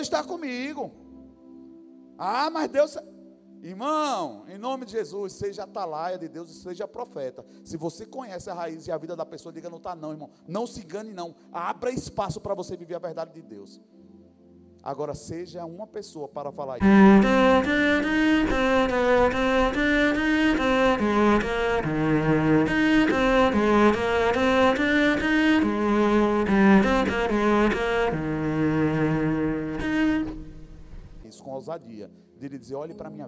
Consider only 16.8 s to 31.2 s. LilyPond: \new Staff \with { instrumentName = "cello" } { \time 4/4 \tempo 4 = 143 g4 c'4 d'4 dis'4 | c'4 b4 c'4 d'4 | dis'4 c'4 gis4 ais4 | dis2 dis'4 c'4 |
gis4 ais4 c'4 d'4 | dis'4 gis2 g4 | c'8 ais8 gis4 ais4 dis4~ | dis2. dis'4 | }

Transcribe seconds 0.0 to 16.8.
está comigo. Ah, mas Deus. Irmão, em nome de Jesus, seja atalaia de Deus e seja profeta. Se você conhece a raiz e a vida da pessoa, diga: não está, não, irmão. Não se engane, não. Abra espaço para você viver a verdade de Deus. Agora, seja uma pessoa para falar